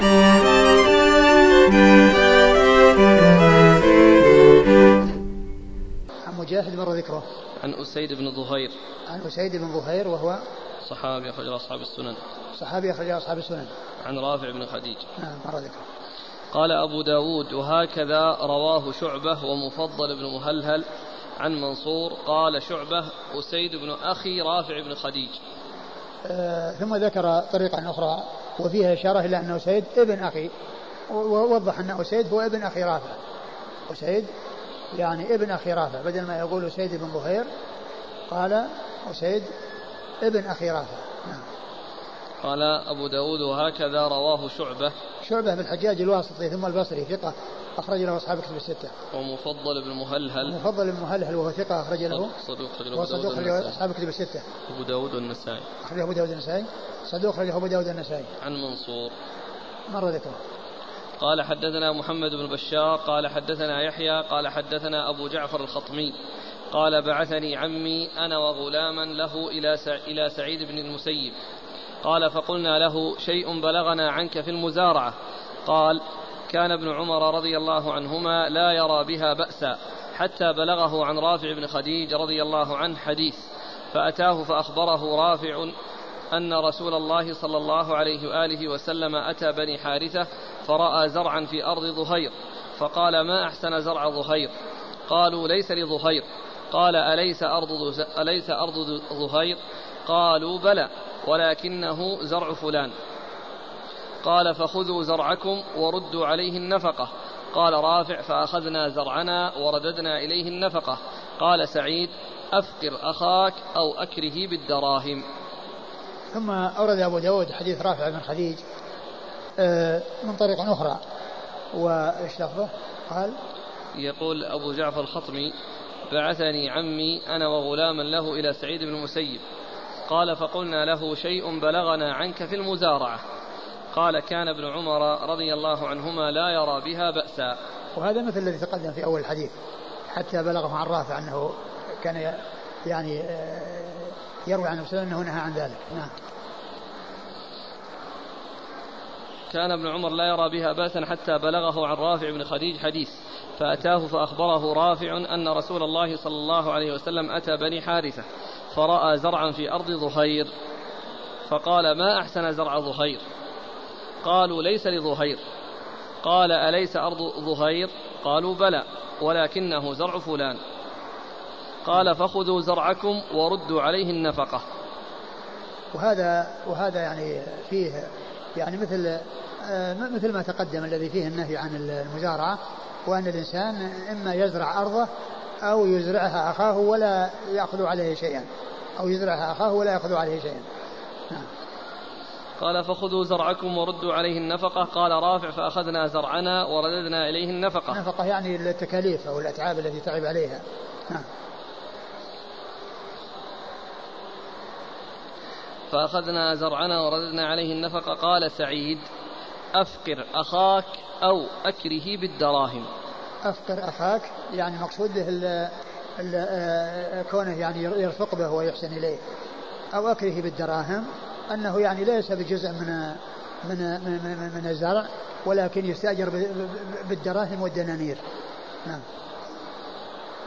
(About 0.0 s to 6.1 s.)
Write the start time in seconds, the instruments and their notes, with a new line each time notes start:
0.00 cello G3, viola G4, violin D5 A#5
0.41 cello C4, violin D#5 A5
0.65 violin A#5
0.77 violin D5 C6
0.85 cello D4, violin A5
1.28 viola F#4
1.49 violin C5
1.66 cello G3, viola D4, violin B4 G5
2.11 cello B3, viola G4, violin D5
2.53 cello C4, violin E5
2.62 violin C5
2.94 cello G3, violin B4 D5
3.19 cello F3
3.36 cello E3, viola G#4, violin E5
3.81 cello A3, viola E4, violin C5
4.20 cello D3, viola F#4, violin A4
4.63 cello G3, viola D4, violin G4 B4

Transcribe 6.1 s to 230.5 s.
عن مجاهد مر ذكره. عن أسيد بن ظهير. عن أسيد بن ظهير وهو صحابي أخرج أصحاب السنن. صحابي أخرج أصحاب السنن. عن رافع بن خديج نعم مر ذكر. قال أبو داود وهكذا رواه شعبة ومفضل بن مهلهل عن منصور. قال شعبة أسيد بن أخي رافع بن خديج آه ثم ذكر طريقة أخرى وفيها إشارة إلى أن أسيد ابن أخي ووضح أن أسيد هو ابن أخي رافع. أسيد يعني ابن أخي رافع بدل ما يقول أسيد بن ظهير قال أسيد ابن أخي رافع نعم قال أبو داود وهكذا رواه شعبة شعبة بن الحجاج الواسطي ثم البصري ثقة أخرج له أصحاب كتب الستة. ومفضل بن مهلهل. مفضل بن مهلهل وهو ثقة أخرج له. صدوق أخرج له صدوق أخرج له أصحاب كتب الستة. أبو داود والنسائي. أخرج أبو داود النسائي. صدوق أخرج أبو داود النسائي. عن منصور. مر ذكره. قال حدثنا محمد بن بشار قال حدثنا يحيى قال حدثنا أبو جعفر الخطمي قال بعثني عمي أنا وغلاما له إلى إلى سعيد بن المسيب. قال فقلنا له شيء بلغنا عنك في المزارعة. قال كان ابن عمر رضي الله عنهما لا يرى بها بأسا حتى بلغه عن رافع بن خديج رضي الله عنه حديث. فأتاه فأخبره رافع أن رسول الله صلى الله عليه وآله وسلم أتى بني حارثة فرأى زرعا في أرض ظهير. فقال ما أحسن زرع ظهير؟ قالوا ليس لظهير. قال أليس أرض أليس أرض ظهير قالوا بلى ولكنه زرع فلان. قال فخذوا زرعكم وردوا عليه النفقة. قال رافع فأخذنا زرعنا ورددنا إليه النفقة. قال سعيد أفقر أخاك أو أكره بالدراهم. ثم أورد أبو داود حديث رافع بن خديج آه، من طريق أخرى. وإيش لفظه؟ قال يقول أبو جعفر الخطمي بعثني عمي أنا وغلاما له إلى سعيد بن المسيب. قال فقلنا له شيء بلغنا عنك في المزارعة. قال كان ابن عمر رضي الله عنهما لا يرى بها بأسا. وهذا مثل الذي تقدم في أول الحديث حتى بلغه عن رافع أنه كان يعني آه، يروي عن نفسه أنه نهى عن ذلك. نعم. كان ابن عمر لا يرى بها بأسا حتى بلغه عن رافع بن خديج حديث فأتاه فأخبره رافع أن رسول الله صلى الله عليه وسلم أتى بني حارثة فرأى زرعا في أرض ظهير فقال ما أحسن زرع ظهير؟ قالوا ليس لظهير. قال أليس أرض ظهير؟ قالوا بلى ولكنه زرع فلان. قال فخذوا زرعكم وردوا عليه النفقة. وهذا وهذا يعني فيه يعني مثل مثل ما تقدم الذي فيه النهي عن المزارعة وأن الإنسان إما يزرع أرضه أو يزرعها أخاه ولا يأخذ عليه شيئا أو يزرعها أخاه ولا يأخذ عليه شيئا. نعم. قال فخذوا زرعكم وردوا عليه النفقة. قال رافع فأخذنا زرعنا ورددنا إليه النفقة. النفقة يعني التكاليف أو الأتعاب التي تعب عليها. نعم. فأخذنا زرعنا ورددنا عليه النفقة. قال سعيد أفقر أخاك أو أكره بالدراهم. أفقر أخاك يعني مقصود به آه، كونه يعني يرفق به ويحسن إليه. أو أكره بالدراهم أنه يعني ليس بجزء من من من, من, من الزرع ولكن يستأجر بالدراهم والدنانير. نعم.